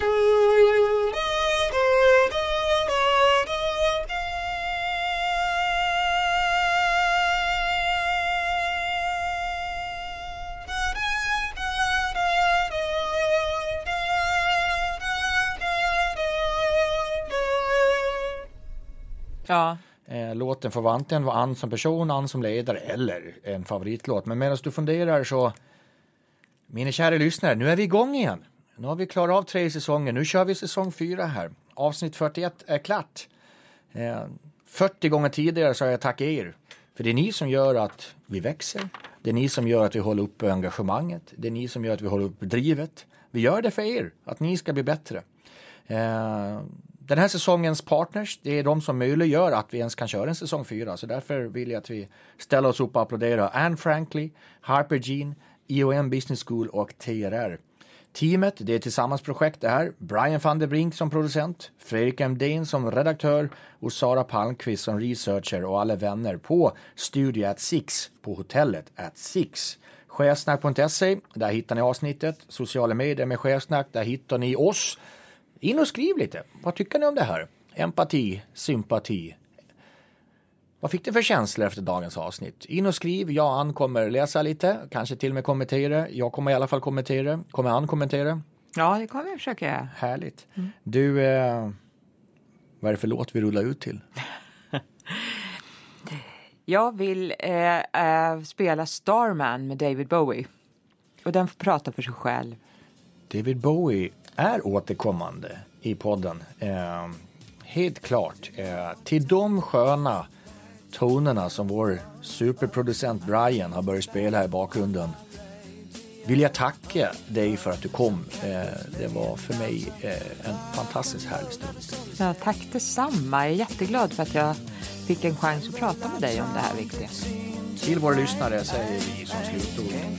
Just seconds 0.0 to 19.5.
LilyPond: \new Staff \with { instrumentName = "violin" } { \time 4/4 \tempo 4 = 104 gis'2 dis''4 c''4 | dis''4 cis''4 dis''4 f''4~ | f''1~ | f''1~ |
f''2~ f''8 fis''8 gis''4 | fis''4 f''4 dis''2 | f''2 fis''4 f''4 | dis''2 cis''2 | }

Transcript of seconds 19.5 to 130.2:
Ja. Eh, låten får antingen vara Ann som person, Ann som ledare eller en favoritlåt. Men medan du funderar så, mina kära lyssnare, nu är vi igång igen. Nu har vi klarat av tre säsonger, nu kör vi säsong fyra här. Avsnitt 41 är klart. Eh, 40 gånger tidigare så har jag tackat er. För det är ni som gör att vi växer. Det är ni som gör att vi håller uppe engagemanget. Det är ni som gör att vi håller uppe drivet. Vi gör det för er, att ni ska bli bättre. Eh, den här säsongens partners, det är de som möjliggör att vi ens kan köra en säsong fyra. Så därför vill jag att vi ställer oss upp och applåderar Anne Franklin, Harper Jean, IOM Business School och TRR. Teamet, det är tillsammans projekt det här. Brian van der Brink som producent, Fredrik Emdén som redaktör och Sara Palmqvist som researcher och alla vänner på Studio at Six på hotellet at Six. Chefsnack.se, där hittar ni avsnittet. Sociala medier med chefsnack, där hittar ni oss. In och skriv lite. Vad tycker ni om det här? Empati, sympati. Vad fick du för känslor efter dagens avsnitt? In och skriv. Jag och Ann kommer läsa lite, kanske till och med kommentera. Jag kommer i alla fall kommentera. Kommer Ann kommentera? Ja, det kommer jag försöka göra. Härligt. Mm. Du, eh, vad är det för låt vi rullar ut till? jag vill eh, eh, spela Starman med David Bowie. Och den får prata för sig själv. David Bowie är återkommande i podden. Eh, helt klart. Eh, till de sköna tonerna som vår superproducent Brian har börjat spela här i bakgrunden vill jag tacka dig för att du kom. Eh, det var för mig eh, en fantastiskt härlig stund. Ja, tack detsamma. Jag är jätteglad för att jag fick en chans att prata med dig om det här viktiga. Till våra lyssnare säger vi som slutord,